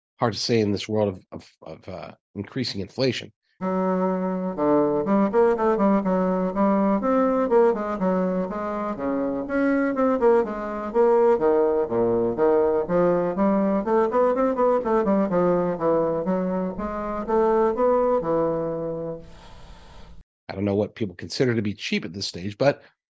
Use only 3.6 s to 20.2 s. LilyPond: \new Staff \with { instrumentName = "bassoon" } { \time 4/4 \tempo 4 = 123 fis2 d4 g8 ais8 | a8 g8 fis4 g4 c'4 | ais8 gis8 fis4 gis4 cis4 | cis'4 c'8 ais8 gis4 ais4 |
dis4 ais,4 dis4 f4 | g4 a8 b8 c'8 b8 a8 g8 | f4 e4 fis4 gis4 | a4 b4 e2 | }